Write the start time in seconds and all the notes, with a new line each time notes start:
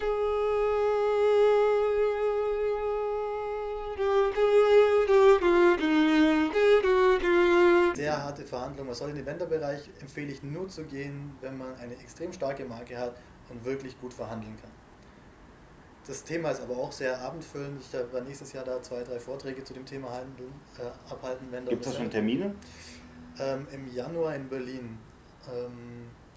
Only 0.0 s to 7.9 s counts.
0.00 G#4
3.96 G4
4.35 G#4
5.07 G4
5.41 F4
5.79 D#4
6.53 G#4
6.83 F#4
7.22 F4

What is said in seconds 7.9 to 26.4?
Sehr harte Verhandlungen. Man soll in den Vendor-Bereich empfehle ich nur zu gehen, wenn man eine extrem starke Marke hat und wirklich gut verhandeln kann. Das Thema ist aber auch sehr abendfüllend. Ich werde nächstes Jahr da zwei, drei Vorträge zu dem Thema handeln, äh, abhalten. Gibt es da schon Termine? Ähm, Im Januar in Berlin ähm,